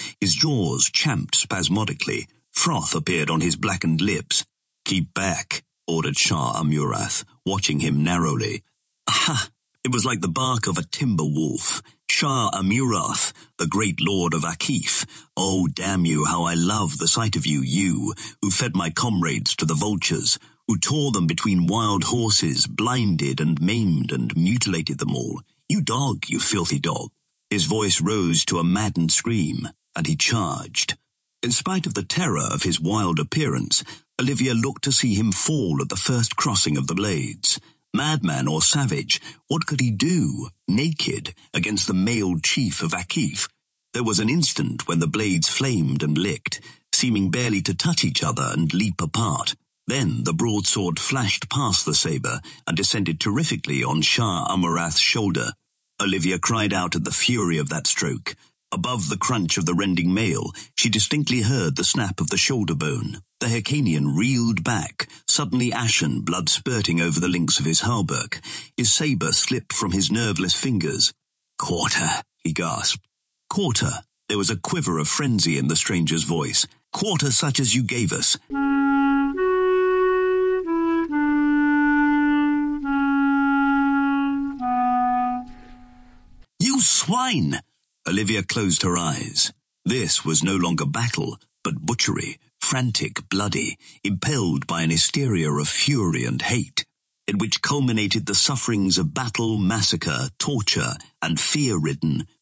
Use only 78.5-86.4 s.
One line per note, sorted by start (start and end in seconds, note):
78.50 79.33 C#4
79.33 80.62 F#4
80.62 81.06 E4
81.08 82.80 D4
82.80 84.54 C#4
84.56 85.43 B3